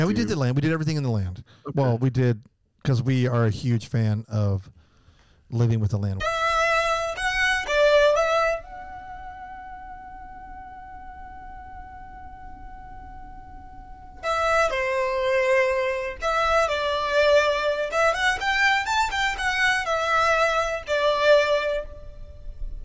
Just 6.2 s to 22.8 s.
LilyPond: \new Staff \with { instrumentName = "violin" } { \time 4/4 \tempo 4 = 123 e''2 fis''4 d''4 | e''4 fis''2.~ | fis''1~ | fis''1~ |
fis''8 e''4 c''2~ c''8~ | c''8 e''4 d''2~ d''8 | e''8 fis''8 g''4 a''8 g''8 fis''4 | e''2 d''2 | }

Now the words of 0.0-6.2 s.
Yeah. We do, did the land. We did everything in the land. Okay. Well, we did because we are a huge fan of living with the land.